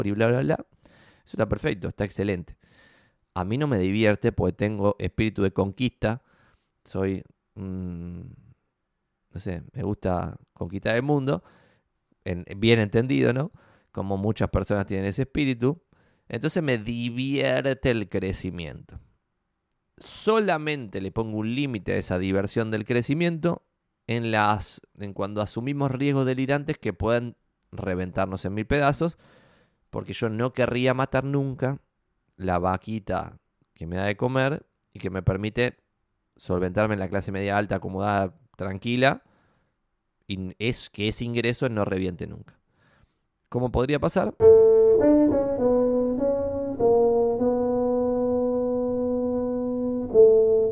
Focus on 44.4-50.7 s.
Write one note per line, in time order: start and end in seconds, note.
44.40 44.99 A3
45.00 45.30 D4
45.30 45.58 C#4
45.58 46.18 B3
46.18 46.78 C#4
46.79 47.38 A#3
47.38 50.08 B3
50.12 50.71 A3